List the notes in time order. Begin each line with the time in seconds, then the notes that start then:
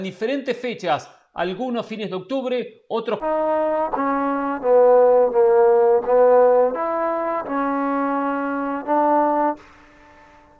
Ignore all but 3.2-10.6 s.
3.20 D#4
3.95 C#4
4.61 B3
5.31 A#3
6.05 B3
6.74 E4
7.45 C#4
8.85 D4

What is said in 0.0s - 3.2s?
diferentes fechas, algunos fines de octubre, otros